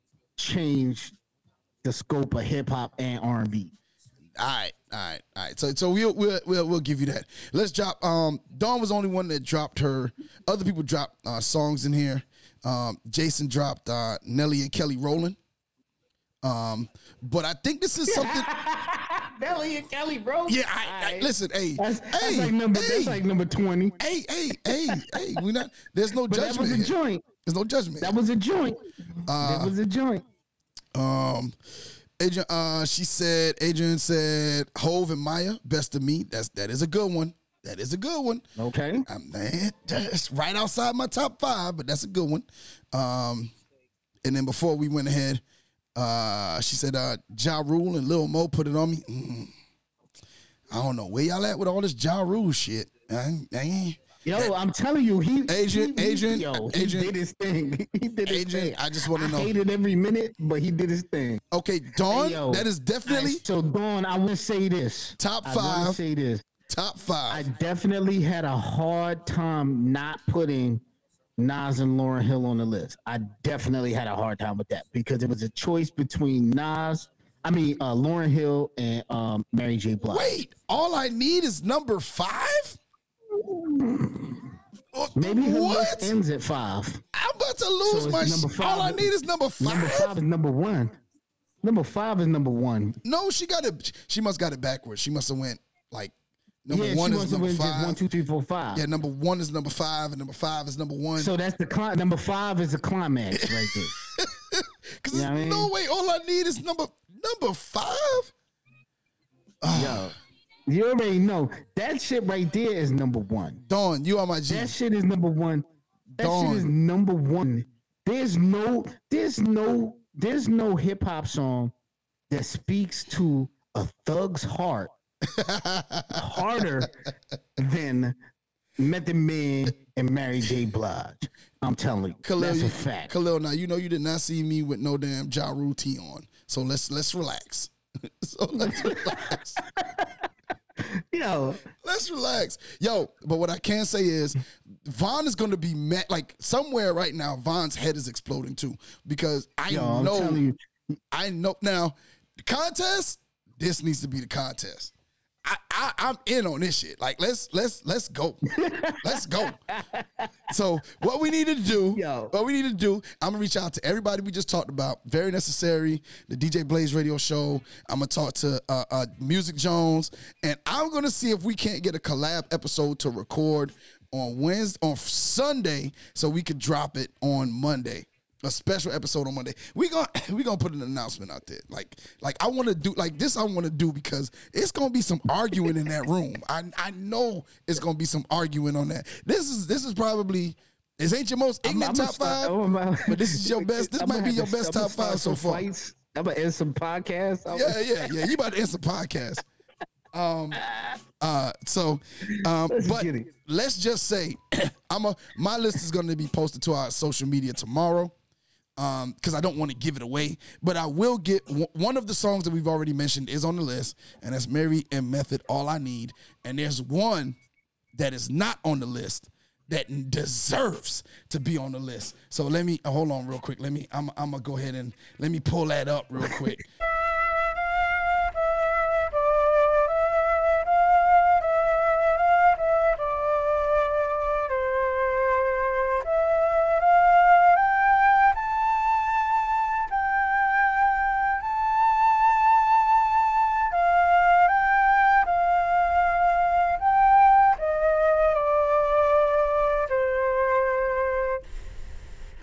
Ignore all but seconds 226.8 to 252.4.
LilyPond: \new Staff \with { instrumentName = "flute" } { \time 4/4 \tempo 4 = 78 e''4 f''4 e''4 d''4 | e''4 f''4 e''4 f''8 e''8 | d''2 c''2 | e''4 f''4 g''4 a''4~ |
a''4 g''2 a''4~ | a''2 f''4 g''4 | f''2 g''4 dis''4 | d''2 c''2 | }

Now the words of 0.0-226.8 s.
changed the scope of hip hop and R and B. All right, all right, all right. So, so we'll we'll we'll, we'll give you that. Let's drop. Um, Dawn was the only one that dropped her. Other people dropped uh, songs in here. Um, Jason dropped uh, Nelly and Kelly Rowland. Um, but I think this is something. Belly and Kelly, bro. Yeah, I, I listen. Hey, That's, that's hey, like number. hey, That's like number twenty. hey, hey, hey, hey. We not. There's no But that judgment. was a here. joint. There's no judgment. That was a joint. that was a joint. Um, Adrian, uh, she said, Adrian said, Hove and Mya, best of me. That's that is a good one. That is a good one. Okay. Um, man, that's right outside my top five, but that's a good one. Um, and then before we went ahead, uh, she said, uh, Ja Rule and Lil Mo put it on me. Mm, I don't know where y'all at with all this Ja Rule shit. I, Yo, I'm telling you, he Agent, he, he- yo, he did his thing. He did his Adrian, thing. I just wanna know- hated every minute, but he did his thing. okay, Dawn, Hey, yo, that is definitely I- so. Dawn, I want to say this. Top I five. say this. top five. I definitely had a hard time not putting Nas and Lauryn Hill on the list. I definitely had a hard time with that because it was a choice between Nas, I mean uh, Lauryn Hill and um, Mary J. Blige. Wait, all I need is number five? Maybe her what? list ends at five. I'm about to lose So my number five. All I need is number five. Number five is number one. Number five is number one. No, she got it. She must got it backwards. She must have went like number yeah, one she is number five. one, two, three, four, five. Yeah, number one is number five, and number five is number one. So that's the cli- number five is the climax right there. Because there's I mean- no way. All I need is number number five. Ah. Yo, you already know that shit right there is number one. Dawn, you are my G. That shit is number one. That Dawn. shit is number one. There's no, there's no, there's no hip hop song that speaks to a thug's heart harder than Method Man and Mary J. Blige. I'm telling you, Khalil, that's a fact. Khalil, now you know you did not see me with no damn Ja Rule tee on. So let's let's relax. so let's relax. Yo, Let's relax. Yo, but what I can say is Von is going to be mad. Like somewhere right now, Von's head is exploding too because I yo, know, I know. Now, the contest, this needs to be the contest. I, I, I'm in on this shit. Like, let's let's let's go, let's go. So, what we need to do, Yo. what we need to do, I'm gonna reach out to everybody we just talked about. Very necessary. The DJ Blaze Radio Show. I'm gonna talk to uh, uh, Music Jones, and I'm gonna see if we can't get a collab episode to record on Wednesday, on Sunday, so we could drop it on Monday. A special episode on Monday. We gonna we gonna put an announcement out there. Like like I want to do like this. I want to do because it's gonna be some arguing in that room. I I know it's gonna be some arguing on that. This is this is probably this ain't your most I'm- ignorant top start- five, I'ma- but this is your best. This I'ma might be your to- best top five so far. Fights. I'm gonna end some podcasts. I'm Yeah, yeah, yeah. You about to end some podcast. Um, uh, so, um, Let's but let's just say, I'm a my list is going to be posted to our social media tomorrow. Um, because I don't want to give it away, but I will get w- one of the songs that we've already mentioned is on the list, and that's Mary and Method. All I need, and there's one that is not on the list that deserves to be on the list. So let me uh, hold on real quick. Let me. I'm. I'm gonna go ahead and let me pull that up real quick.